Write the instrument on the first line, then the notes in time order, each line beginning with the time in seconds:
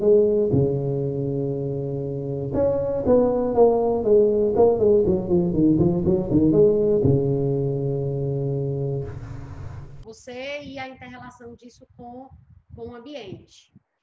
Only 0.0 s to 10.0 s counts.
tuba
0.00 G#3
0.52 C#3
2.54 C#4
3.05 B3
3.54 A#3
4.04 G#3
4.55 A#3
4.79 G#3
5.06 F#3
5.28 F3
5.53 D#3
5.78 F3
6.05 F#3
6.30 D#3
6.51 G#3
7.04 C#3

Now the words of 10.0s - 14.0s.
você e a interrelação disso com, com o ambiente.